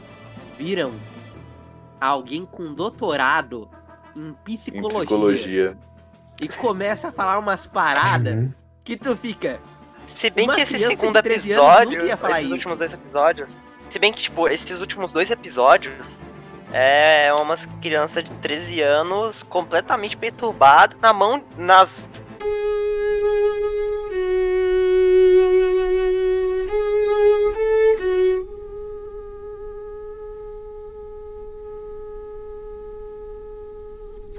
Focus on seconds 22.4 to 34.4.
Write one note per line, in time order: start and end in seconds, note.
22.40 24.10 G#4
24.10 26.67 F#4
26.68 27.54 G#4
27.54 27.97 A4
27.99 28.42 F#4
28.42 34.38 G#4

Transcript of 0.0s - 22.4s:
viram alguém com doutorado em Em psicologia, psicologia. E começa a falar umas paradas Uhum. que tu fica. Se bem Uma que esse criança segundo 13 anos episódio, nunca ia falar esses isso. últimos dois episódios, se bem que, tipo, esses últimos dois episódios é umas crianças de 13 anos completamente perturbadas na mão, nas...